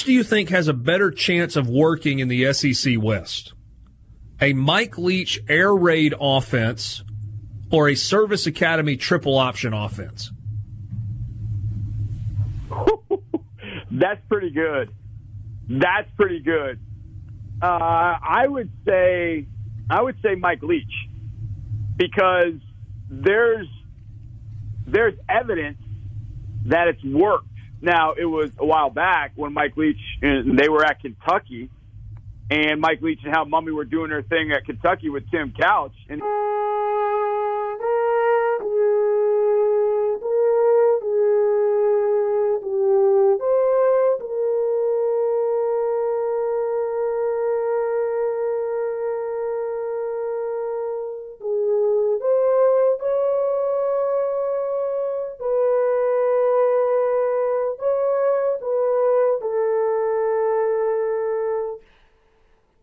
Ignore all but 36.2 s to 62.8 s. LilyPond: \new Staff \with { instrumentName = "horn" } { \time 4/4 \tempo 4 = 75 gis'2 ais'4 gis'4~ | gis'4 ais'4 gis'2 | g'4 c''4 ais'2~ | ais'1~ |
ais'2. gis'4 | c''4 cis''2. | b'2. cis''4 | b'4 a'2. | }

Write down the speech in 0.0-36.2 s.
do you think has a better chance of working in the SEC West?" a Mike Leach air raid offense or a Service Academy triple option offense? That's pretty good. That's pretty good. Uh, I would say, I would say Mike Leach because there's there's evidence that it's worked. Now it was a while back when Mike Leach and they were at Kentucky and Mike Leach and Hal Mumme were doing their thing at Kentucky with Tim Couch, and